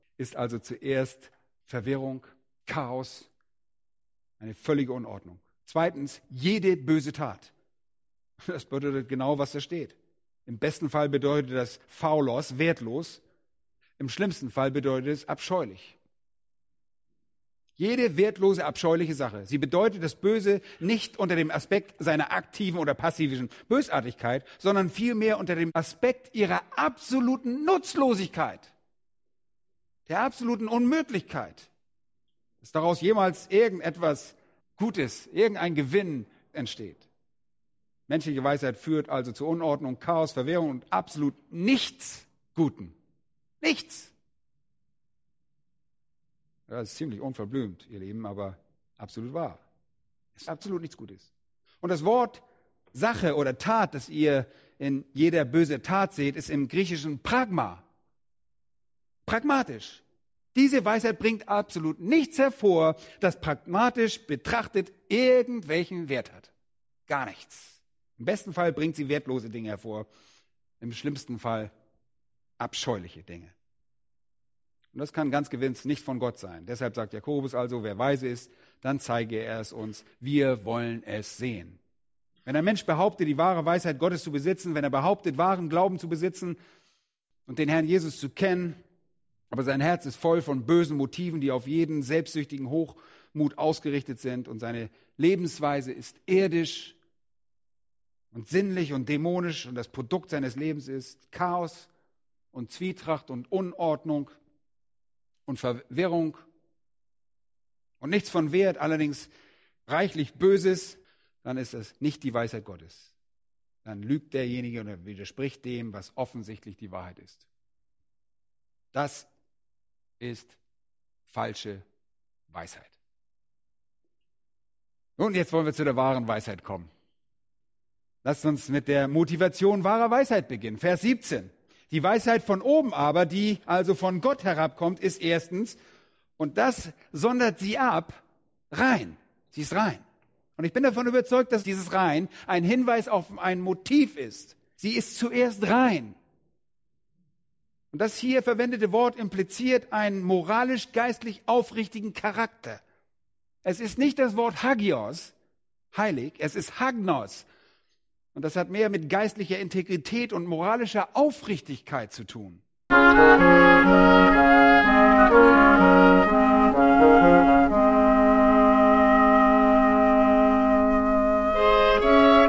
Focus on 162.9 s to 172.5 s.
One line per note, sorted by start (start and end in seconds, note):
162.90 163.13 C#3
162.90 164.81 C#4
162.90 163.13 F4
162.90 163.36 G#4
163.13 163.37 D#3
163.13 163.37 F#4
163.36 163.83 F3
163.36 163.86 G#4
163.36 163.84 C#5
163.83 164.31 F#3
163.83 164.31 A#4
163.89 164.35 D#5
164.31 164.80 C#3
164.31 165.15 G#4
164.31 164.83 F5
164.82 165.28 G#3
164.82 165.30 C4
164.82 165.31 D#5
165.17 165.29 F#4
165.28 165.52 A#3
165.28 166.26 C#4
165.28 165.79 F4
165.28 165.75 C#5
165.54 165.78 G#3
165.75 166.25 F#3
165.75 166.26 A#4
165.75 166.71 D#5
166.25 166.71 G#3
166.25 166.75 C4
166.25 171.54 G#4
166.71 166.95 C#3
166.71 167.70 C#4
166.71 167.68 F5
166.98 167.19 D#3
167.19 167.44 F3
167.44 167.68 C#3
167.68 172.02 G#3
167.68 171.53 C4
167.68 172.00 D#5
171.53 172.48 G#4
171.53 172.01 C5
172.01 172.48 C#4
172.01 172.48 C#5
172.01 172.48 E5